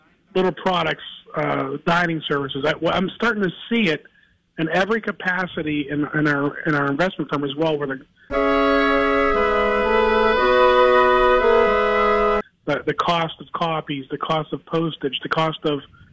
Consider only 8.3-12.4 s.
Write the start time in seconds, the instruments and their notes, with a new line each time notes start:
8.30 bassoon C#4, clarinet G#4, oboe C#5, flute E5
9.33 bassoon G#3, oboe B4
9.83 bassoon A3
10.36 bassoon B3, clarinet F#4, flute D#5
11.39 bassoon A#3, clarinet G#4, flute E5
11.66 bassoon G#3